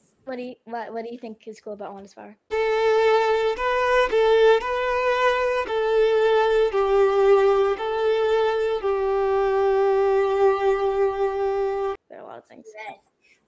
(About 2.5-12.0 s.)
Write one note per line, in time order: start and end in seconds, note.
2.50 3.55 A4
3.56 4.09 B4
4.10 4.61 A4
4.61 5.66 B4
5.67 6.71 A4
6.71 7.76 G4
7.77 8.81 A4
8.81 11.95 G4